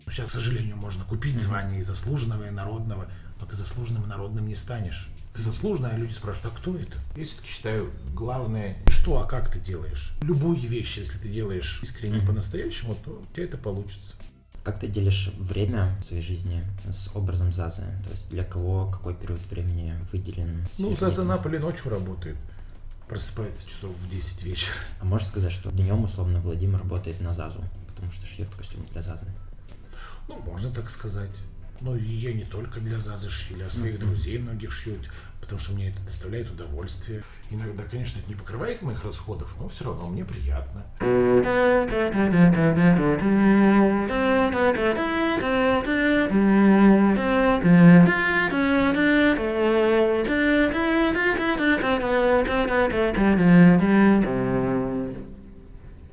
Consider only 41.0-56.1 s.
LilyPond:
\new Staff \with { instrumentName = "cello" } { \time 4/4 \tempo 4 = 136 b,4 b4 a8 g8 f8 e8 | f8 d8 g2 c'4 | b8 a8 e'4 c'4 d'4 | g2 c'4 f4 |
f'4 cis'4 d'4 a4~ | a4 d'4 e'4 f'8 e'8 | d'8 c'8 b4 c'8 b8 a8 g8 | f4 g4 c2 | }